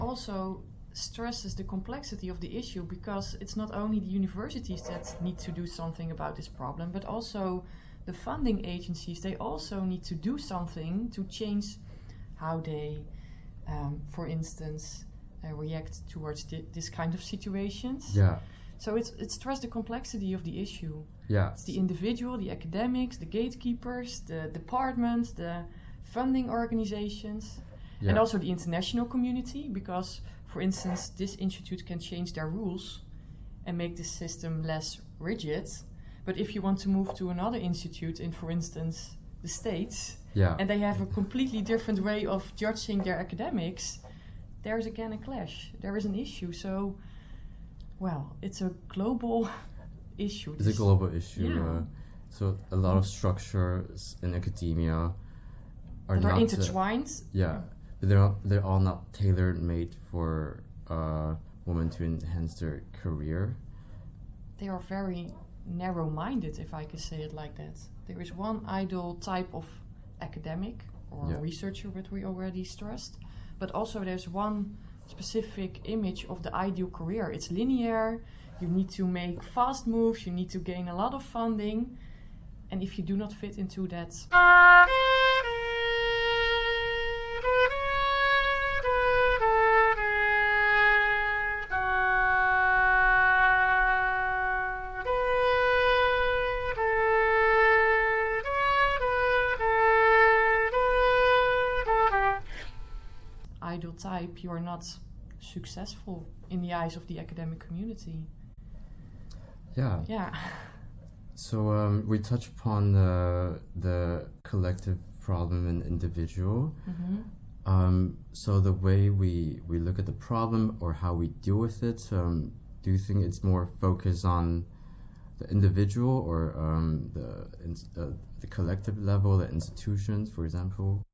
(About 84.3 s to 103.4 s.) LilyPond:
\new Staff \with { instrumentName = "oboe" } { \time 4/4 \tempo 4 = 106 f'4 c''4 ais'2~ | ais'4. b'8 cis''2 | b'4 a'4 gis'2~ | gis'4 fis'2.~ |
fis'2. b'4~ | b'2 a'2~ | a'4 cis''4 b'4 a'4~ | a'4 b'2 a'8 g'8 | }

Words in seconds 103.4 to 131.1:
ideal type, you are not successful in the eyes of the academic community. Yeah. Yeah. So um, we touch upon the the collective problem and individual. hmm Um, so the way we we look at the problem or how we deal with it, um, do you think it's more focused on the individual or um, the uh, the collective level, the institutions, for example?